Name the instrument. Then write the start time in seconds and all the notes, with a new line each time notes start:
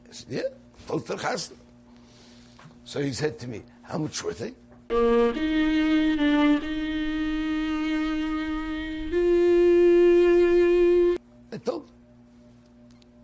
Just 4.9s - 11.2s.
viola
4.90 A#3
5.35 D#4
6.17 D4
6.61 D#4
9.11 F4